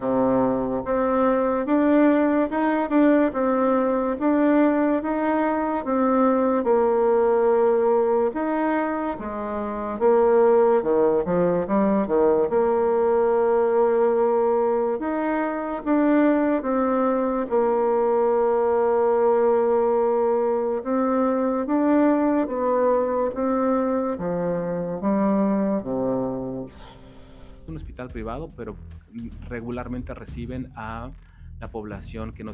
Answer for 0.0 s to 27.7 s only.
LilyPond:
\new Staff \with { instrumentName = "bassoon" } { \time 4/4 \tempo 4 = 72 c4 c'4 d'4 dis'8 d'8 | c'4 d'4 dis'4 c'4 | ais2 dis'4 gis4 | ais4 dis8 f8 g8 dis8 ais4~ |
ais2 dis'4 d'4 | c'4 ais2.~ | ais4 c'4 d'4 b4 | c'4 f4 g4 c4 | }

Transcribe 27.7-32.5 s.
un hospital privado, pero regularmente reciben a la población que no